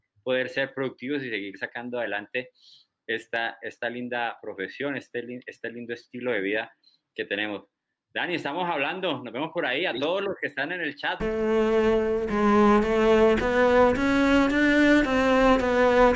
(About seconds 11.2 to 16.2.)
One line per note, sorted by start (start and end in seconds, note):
11.20 12.28 A3
12.30 12.82 G#3
12.82 13.37 A3
13.40 13.95 B3
13.95 14.50 C#4
14.50 15.05 D4
15.05 15.60 C4
15.60 16.15 B3